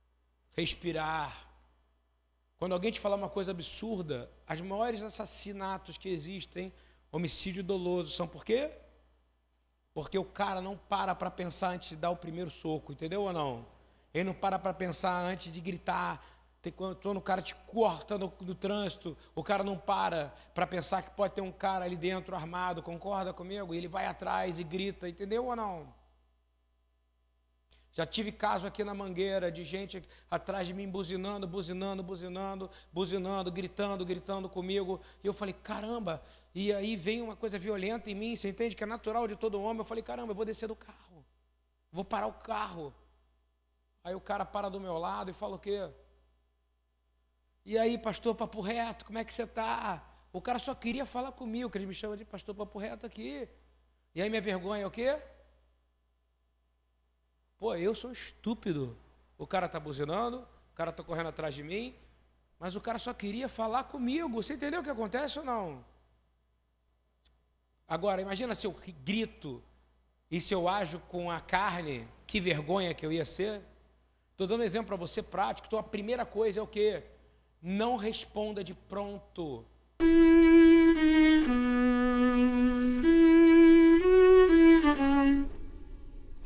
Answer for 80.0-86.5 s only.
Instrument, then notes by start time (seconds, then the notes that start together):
viola
80.00 E4
80.95 D#4
81.46 B3
83.03 E4
84.00 F#4
84.48 E4
84.83 D4
84.95 C#4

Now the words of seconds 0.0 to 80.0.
Respirar quando alguém te falar uma coisa absurda, as maiores assassinatos que existem, homicídio doloso, são por quê? Porque o cara não para para pensar antes de dar o primeiro soco, entendeu ou não? Ele não para para pensar antes de gritar. Quando o cara te corta no, no trânsito, o cara não para para pensar que pode ter um cara ali dentro armado, concorda comigo? E ele vai atrás e grita, entendeu ou não? Já tive caso aqui na Mangueira de gente atrás de mim buzinando, buzinando, buzinando, buzinando, gritando, gritando comigo. E eu falei, caramba. E aí vem uma coisa violenta em mim, você entende que é natural de todo homem. Eu falei, caramba, eu vou descer do carro. Vou parar o carro. Aí o cara para do meu lado e fala o quê? E aí, pastor Papo Reto, como é que você está? O cara só queria falar comigo, que ele me chama de pastor Papo Reto aqui. E aí minha vergonha é o quê? Pô, eu sou estúpido. O cara está buzinando, o cara está correndo atrás de mim, mas o cara só queria falar comigo. Você entendeu o que acontece ou não? Agora, imagina se eu grito e se eu ajo com a carne, que vergonha que eu ia ser. Estou dando um exemplo para você prático. Então, a primeira coisa é o quê? Não responda de pronto.